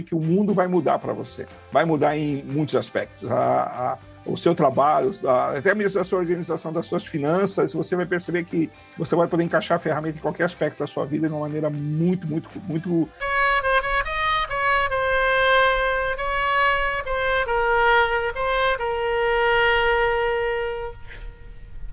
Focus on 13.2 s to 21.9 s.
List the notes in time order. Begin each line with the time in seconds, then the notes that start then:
13.20 C#5
13.62 C5
13.82 C#5
14.04 D#5
14.49 C#5
14.90 C5
16.17 C#5
17.05 C5
17.46 A#4
18.35 C5
18.78 A#4